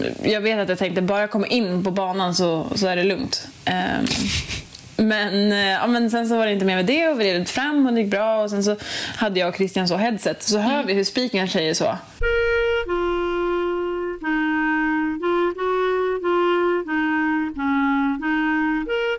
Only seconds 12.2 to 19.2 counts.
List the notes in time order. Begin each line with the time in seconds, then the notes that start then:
12.21 A#4
12.85 F4
14.21 D#4
15.19 F4
15.55 F#4
16.20 F4
16.84 D#4
17.55 C#4
18.18 D#4
18.85 A#4